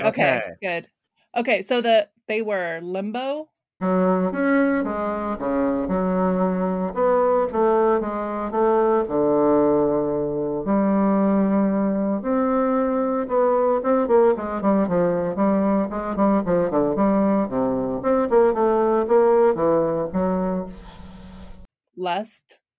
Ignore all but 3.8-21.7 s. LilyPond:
\new Staff \with { instrumentName = "bassoon" } { \time 4/4 \tempo 4 = 114 fis4 cis'4 gis4 cis4 | fis2 b4 a4 | gis4 a4 d2~ | d4 g2. |
c'2 b4 c'8 ais8 | gis8 g8 f4 g4 gis8 g8 | f8 d8 g4 c4 c'8 ais8 | a4 ais4 e4 fis4 | }